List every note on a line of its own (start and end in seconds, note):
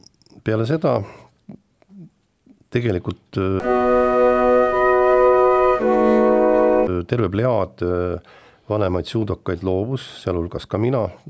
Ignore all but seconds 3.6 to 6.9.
3.60 5.78 B3
3.60 4.69 B3
3.60 4.70 F#4
3.60 5.80 D#5
4.69 5.78 F#4
4.69 5.77 B4
5.77 6.87 A3
5.77 6.87 D#4
5.77 6.87 F#4
5.77 6.87 B4